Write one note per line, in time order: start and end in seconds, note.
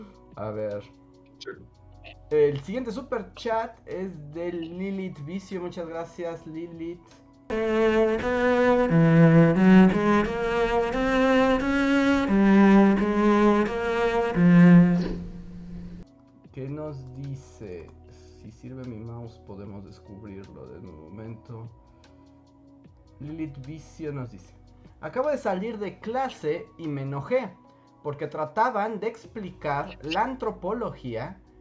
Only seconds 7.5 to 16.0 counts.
7.50 8.18 A3
8.22 8.89 B3
8.89 9.55 E3
9.55 9.89 F#3
9.92 10.25 G#3
10.25 10.93 A#3
10.93 11.60 C4
11.60 12.28 C#4
12.28 12.96 G3
12.99 13.66 G#3
13.66 14.34 A#3
14.35 15.03 F3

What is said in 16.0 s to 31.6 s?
¿Qué nos dice? Si sirve mi mouse, podemos descubrirlo de un momento. Lilith Vicio nos dice: Acabo de salir de clase y me enojé porque trataban de explicar la antropología